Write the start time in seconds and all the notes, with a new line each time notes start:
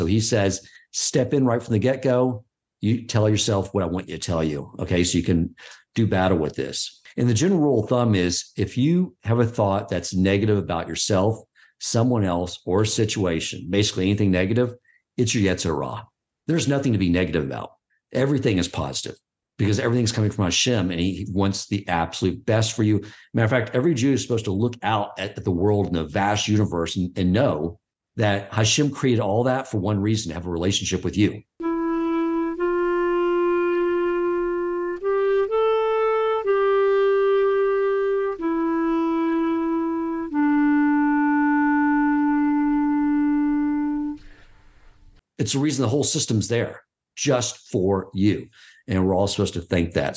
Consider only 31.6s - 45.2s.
31.60 E4
32.56 F4
35.00 G4
35.48 A4
36.44 G4
38.38 E4
40.30 D4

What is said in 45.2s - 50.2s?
It's the reason the whole system's there just for you. And we're all supposed to think that.